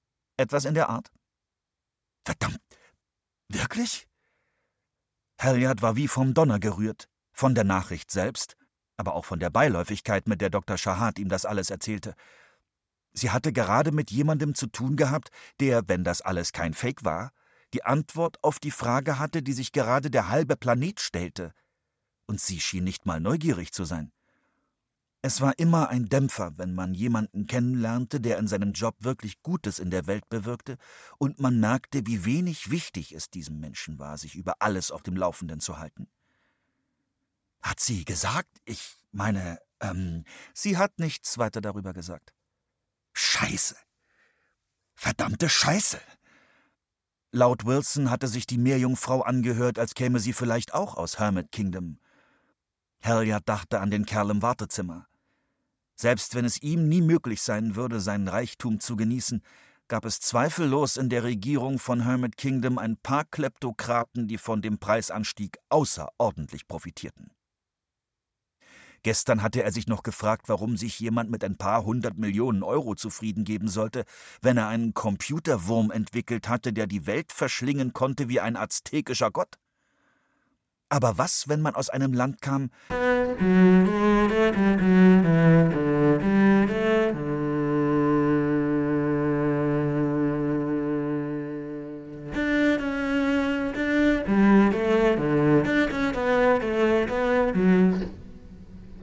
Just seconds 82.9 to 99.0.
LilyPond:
\new Staff \with { instrumentName = "cello" } { \time 4/4 \tempo 4 = 127 b4 fis4 gis4 a8 g8 | fis4 e4 d4 g4 | a4 d2.~ | d1~ |
d1 | d'4 cis'2 d'4 | g4 a4 d4 d'8 cis'8 | b4 a4 b4 fis4 | }